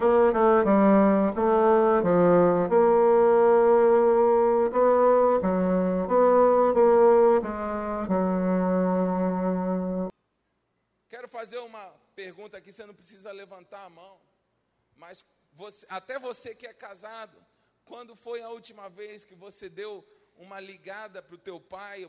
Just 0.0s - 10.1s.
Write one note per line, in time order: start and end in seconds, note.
0.00 0.33 A#3
0.33 0.64 A3
0.64 1.31 G3
1.35 2.02 A3
2.02 2.69 F3
2.69 4.71 A#3
4.72 5.39 B3
5.41 6.07 F#3
6.07 6.74 B3
6.74 7.41 A#3
7.42 8.08 G#3
8.08 10.10 F#3